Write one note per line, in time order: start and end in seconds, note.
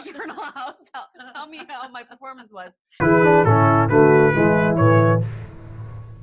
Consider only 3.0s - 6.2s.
3.00 3.44 E3
3.00 3.23 E4
3.00 3.46 G#4
3.00 3.44 B4
3.23 3.45 D4
3.44 3.89 A2
3.44 3.89 C#4
3.44 3.90 E4
3.44 3.88 A4
3.89 4.33 D3
3.89 4.33 A3
3.89 4.33 F#4
3.89 4.76 B4
4.33 4.79 E3
4.33 4.77 G#3
4.33 5.21 E4
4.76 5.23 A2
4.76 5.21 E3
4.76 5.20 C#5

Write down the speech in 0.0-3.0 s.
your journal out. Tell, tell me how my performance was.